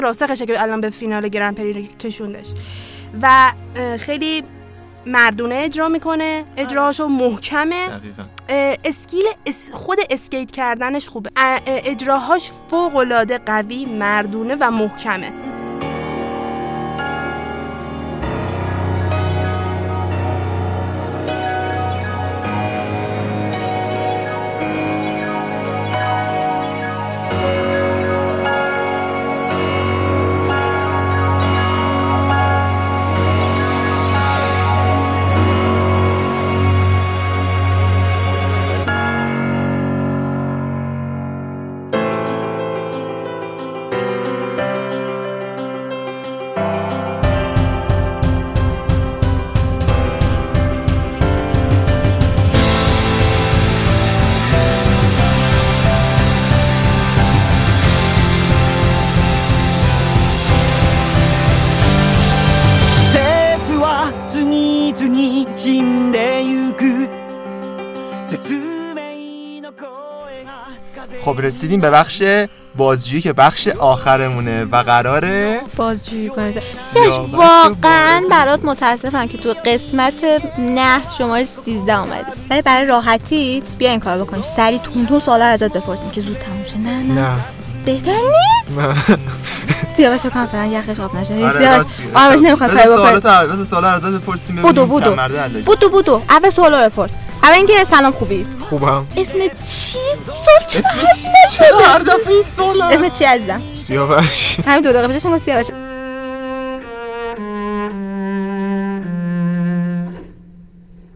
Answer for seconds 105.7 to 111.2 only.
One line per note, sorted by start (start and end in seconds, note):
105.70 106.81 C4
106.82 107.37 A#3
107.37 107.91 G#3
107.91 109.02 G3
109.02 110.13 F3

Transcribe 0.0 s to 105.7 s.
راسخشه که الان به فینال گرند پری کشوندش. و خیلی مردونه اجرا می‌کنه. اجراهاشو محکمه. skill اس- خود اسکیت کردنش خوبه. اه، اه، اجراهاش فوق العاده قوی مردونه و محکمه. رسیدیم به بخش بازجویی که بخش آخرمونه و قراره بازجویی کنید واقعا. برات متاسفم که تو قسمت نه شماره 13 اومدی. ولی برای راحتیت بیا این کار بکنیم. سری تون تون سوالا رو ازت بپرسیم که زود تموم شه. نه نه. نه. بهتر نی نه سیاوش رو کم فعلا یخش آب نشه آره، سیاوش. آرامش نمی‌خواد بذار کاری بکنه سوالات بذار سوالا رو ازت بپرسیم بودو ببینیم بودو. بودو بودو اول سوالا رو بپرس اول اینکه سلام خوبی خوبم اسم چی؟ اسم چی؟ چرا هر دفعه این سوال اسم چی عزیزم؟ سیاوش همین دو دقیقه پیشش سیاوش